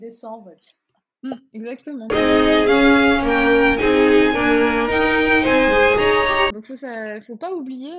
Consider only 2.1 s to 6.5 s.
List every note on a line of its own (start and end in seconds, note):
2.10 2.68 C4
2.10 2.65 D#4
2.10 3.20 G#4
2.10 2.66 D#5
2.66 3.78 C#4
2.66 3.22 C#4
2.66 3.21 F5
3.22 3.77 A#3
3.22 3.80 A#4
3.22 3.77 G5
3.77 4.34 C4
3.77 4.33 D#4
3.77 4.33 G#4
3.77 4.87 G#5
4.33 4.88 A#3
4.33 4.88 D4
4.33 5.42 A#4
4.88 5.71 D#4
4.88 5.43 D#4
4.88 5.45 G5
5.42 5.67 C4
5.42 5.97 C5
5.42 5.97 G#5
5.67 5.94 G#3
5.67 6.27 G#4
5.97 6.50 D#4
5.97 6.50 C#5
5.97 6.50 A#5
6.27 6.50 G4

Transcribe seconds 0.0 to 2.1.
descend, on va dire. Mm, exactement.